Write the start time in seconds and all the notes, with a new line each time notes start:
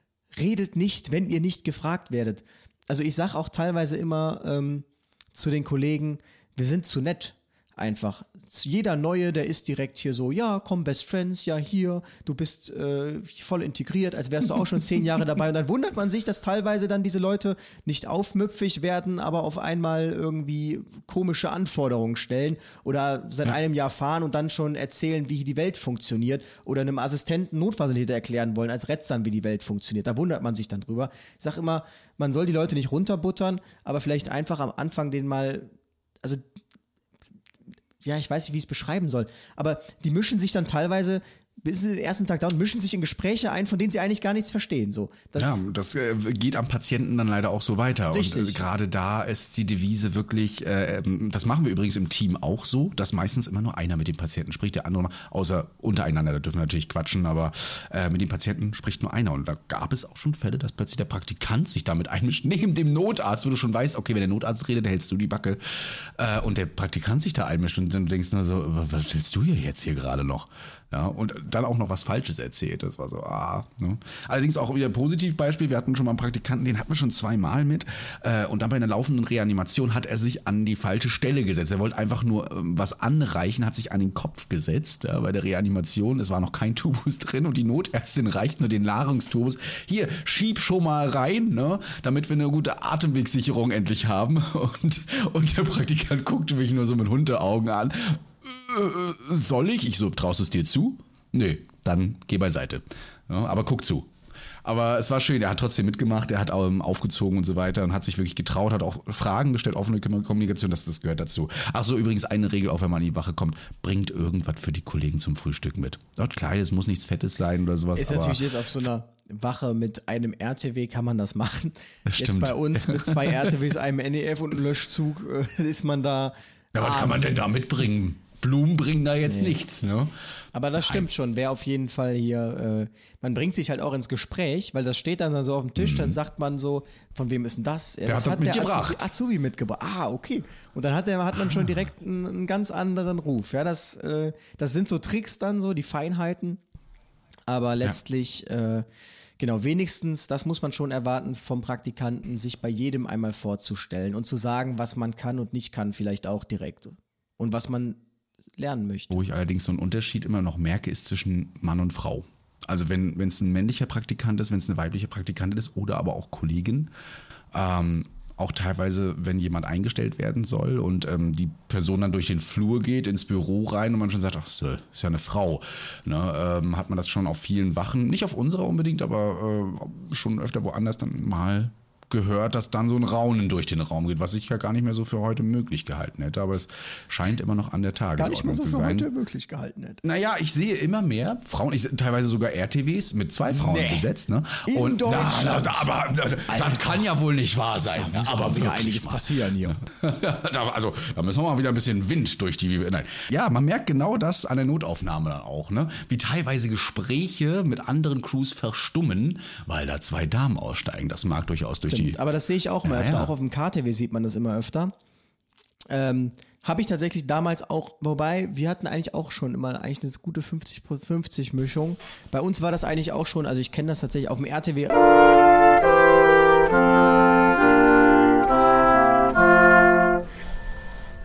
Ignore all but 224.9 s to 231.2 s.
224.90 D3 F4 A#4 F5
225.36 A4
225.80 E3 G4 C5
226.24 A#4
226.67 F3 C4 F4 A4
227.56 A#2 D4 G4
228.45 C3 C4 E4
228.90 A#3
229.31 F3 A3 F4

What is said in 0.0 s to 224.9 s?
redet nicht, wenn ihr nicht gefragt werdet. Also ich sag auch teilweise immer ähm, zu den Kollegen, wir sind zu nett. Einfach. Jeder Neue, der ist direkt hier so, ja, komm, Best Friends, ja, hier, du bist äh, voll integriert, als wärst du auch schon zehn Jahre dabei. Und dann wundert man sich, dass teilweise dann diese Leute nicht aufmüpfig werden, aber auf einmal irgendwie komische Anforderungen stellen oder seit einem Jahr fahren und dann schon erzählen, wie die Welt funktioniert oder einem Assistenten Notfallsanitäter erklären wollen, als Retzern, wie die Welt funktioniert. Da wundert man sich dann drüber. Ich sag immer, man soll die Leute nicht runterbuttern, aber vielleicht einfach am Anfang den mal, also ja, ich weiß nicht, wie ich es beschreiben soll, aber die mischen sich dann teilweise bis in den ersten Tag da und mischen sich in Gespräche ein, von denen sie eigentlich gar nichts verstehen. So, das Ja, das äh, geht am Patienten dann leider auch so weiter. Richtig. Und äh, gerade da ist die Devise wirklich, äh, ähm, das machen wir übrigens im Team auch so, dass meistens immer nur einer mit dem Patienten spricht, der andere, außer untereinander, da dürfen wir natürlich quatschen, aber äh, mit dem Patienten spricht nur einer. Und da gab es auch schon Fälle, dass plötzlich der Praktikant sich damit einmischt, neben dem Notarzt, wo du schon weißt, okay, wenn der Notarzt redet, hältst du die Backe. Äh, und der Praktikant sich da einmischt und dann denkst du nur so, was willst du hier jetzt hier gerade noch? Ja, und dann auch noch was Falsches erzählt. Das war so, ah. Ne? Allerdings auch wieder ein Positivbeispiel. Wir hatten schon mal einen Praktikanten, den hatten wir schon zweimal mit. Äh, und dann bei einer laufenden Reanimation hat er sich an die falsche Stelle gesetzt. Er wollte einfach nur ähm, was anreichen, hat sich an den Kopf gesetzt ja, bei der Reanimation. Es war noch kein Tubus drin und die Notärztin reicht nur den Nahrungstubus. Hier, schieb schon mal rein, ne, damit wir eine gute Atemwegsicherung endlich haben. Und, und der Praktikant guckte mich nur so mit Hundeaugen an soll ich? Ich so, traust du es dir zu? Nee, dann geh beiseite. Ja, aber guck zu. Aber es war schön, er hat trotzdem mitgemacht, er hat ähm, aufgezogen und so weiter und hat sich wirklich getraut, hat auch Fragen gestellt, offene Kommunikation, das, das gehört dazu. Ach so, übrigens eine Regel, auch wenn man an die Wache kommt, bringt irgendwas für die Kollegen zum Frühstück mit. Dort Kleines, muss nichts Fettes sein oder sowas. ist natürlich jetzt auf so einer Wache mit einem RTW kann man das machen. Das Jetzt stimmt. bei uns mit zwei RTWs, einem NEF und einem Löschzug äh, ist man da. ja, was arm. kann man denn da mitbringen? Blumen bringen da jetzt nichts, ne? Aber das stimmt schon, wer auf jeden Fall hier, äh, man bringt sich halt auch ins Gespräch, weil das steht dann so auf dem Tisch, dann sagt man so, von wem ist denn das? Ja, Wer das hat das der mitgebracht? Azubi, Azubi mitgebracht. Ah, okay. Und dann hat, der, hat man schon direkt einen, einen ganz anderen Ruf. Ja, das, äh, das sind so Tricks dann so, die Feinheiten. Aber letztlich, äh, genau, wenigstens, das muss man schon erwarten vom Praktikanten, sich bei jedem einmal vorzustellen und zu sagen, was man kann und nicht kann, vielleicht auch direkt. Und was man lernen möchte. Wo ich allerdings so einen Unterschied immer noch merke, ist zwischen Mann und Frau. Also wenn es ein männlicher Praktikant ist, wenn es eine weibliche Praktikantin ist oder aber auch Kollegin. Ähm, auch teilweise, wenn jemand eingestellt werden soll und ähm, die Person dann durch den Flur geht, ins Büro rein und man schon sagt, ach, so, ist ja eine Frau, ne, ähm, hat man das schon auf vielen Wachen, nicht auf unserer unbedingt, aber äh, schon öfter woanders dann mal gehört, dass dann so ein Raunen durch den Raum geht, was ich ja gar nicht mehr so für heute möglich gehalten hätte. Aber es scheint immer noch an der Tagesordnung Gar nicht mehr so zu für sein. heute möglich gehalten hätte. Naja, ich sehe immer mehr Frauen, ich, teilweise sogar RTWs mit zwei Frauen Nee. besetzt. Ne? In Deutschland. Na, aber na, das kann ja wohl nicht wahr sein. muss aber aber wieder wirklich einiges mal. passieren hier. da, also, da müssen wir mal wieder ein bisschen Wind durch die. Nein. Ja, man merkt genau das an der Notaufnahme dann auch, ne? Wie teilweise Gespräche mit anderen Crews verstummen, weil da zwei Damen aussteigen. Das mag durchaus durch die. Aber das sehe ich auch immer Ja, öfter. ja. Auch auf dem KTW sieht man das immer öfter. Ähm, habe ich tatsächlich damals auch, wobei wir hatten eigentlich auch schon immer eigentlich eine gute 50-50 Mischung. Bei uns war das eigentlich auch schon, also ich kenne das tatsächlich auf dem RTW